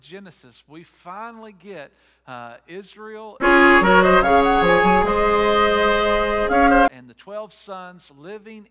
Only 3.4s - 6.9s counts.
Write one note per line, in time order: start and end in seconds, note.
3.40 3.80 C#4
3.40 3.82 F4
3.40 3.83 G#4
3.40 4.03 C#5
3.80 4.21 F#3
3.80 4.23 F#4
3.80 4.03 A#4
4.03 4.23 C5
4.03 4.22 D#5
4.21 4.61 C#3
4.21 6.88 G#4
4.21 5.05 C#5
4.21 4.42 F5
4.43 4.64 F#5
4.61 4.81 F3
4.61 5.06 G#5
4.83 5.03 F#3
5.03 6.47 G#3
5.03 6.50 C5
5.03 6.49 D#5
6.49 6.88 C#4
6.49 6.69 C#5
6.49 6.88 F5
6.69 6.88 C5